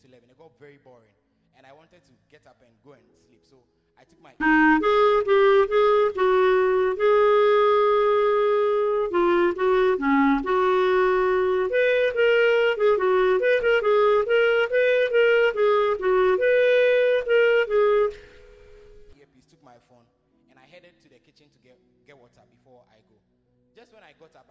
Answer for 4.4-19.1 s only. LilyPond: \new Staff \with { instrumentName = "clarinet" } { \time 4/4 \tempo 4 = 140 dis'4 gis'4 g'4 gis'4 | fis'2 gis'2~ | gis'2. f'4 | fis'4 cis'4 fis'2~ |
fis'4 b'4 ais'4. gis'8 | fis'4 b'8 ais'8 gis'4 ais'4 | b'4 ais'4 gis'4 fis'4 | b'2 ais'4 gis'4 | }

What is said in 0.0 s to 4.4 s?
to 11. It got very boring. And I wanted to get up and go and sleep. So, I took my